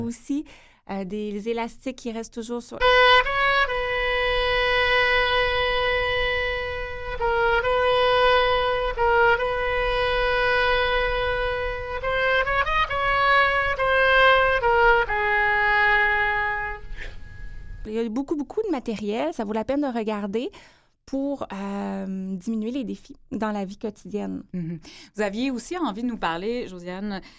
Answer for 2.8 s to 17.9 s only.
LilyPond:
\new Staff \with { instrumentName = "oboe" } { \time 4/4 \tempo 4 = 137 b'4 cis''4 b'2~ | b'1~ | b'2 ais'4 b'4~ | b'2 ais'4 b'4~ |
b'1~ | b'4 c''4 cis''8 dis''8 cis''4~ | cis''4 c''2 ais'4 | gis'1 | }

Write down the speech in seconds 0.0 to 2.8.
aussi. des élastiques qui restent toujours sur...